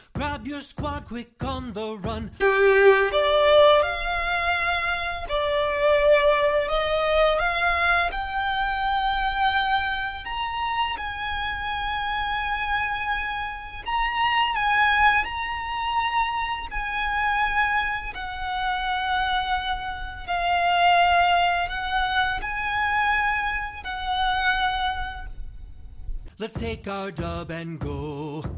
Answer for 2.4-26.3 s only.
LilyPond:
\new Staff \with { instrumentName = "violin" } { \time 4/4 \tempo 4 = 84 g'4 d''4 f''2 | d''2 dis''4 f''4 | g''2. ais''4 | gis''1 |
ais''4 gis''4 ais''2 | gis''2 fis''2~ | fis''4 f''2 fis''4 | gis''2 fis''2 | }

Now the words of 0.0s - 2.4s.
Grab your squad quick on the run.